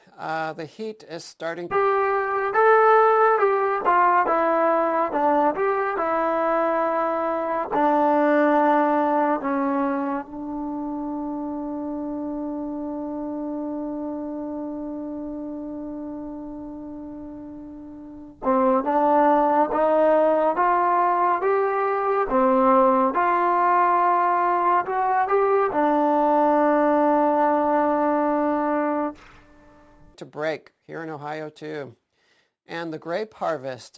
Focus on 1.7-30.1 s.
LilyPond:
\new Staff \with { instrumentName = "trombone" } { \time 4/4 \tempo 4 = 70 g'4 a'4 g'8 f'8 e'4 | d'8 g'8 e'2 d'4~ | d'4 cis'4 d'2~ | d'1~ |
d'2.~ d'8 c'8 | d'4 dis'4 f'4 g'4 | c'4 f'2 fis'8 g'8 | d'1 | }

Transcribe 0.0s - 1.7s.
uh, the heat is starting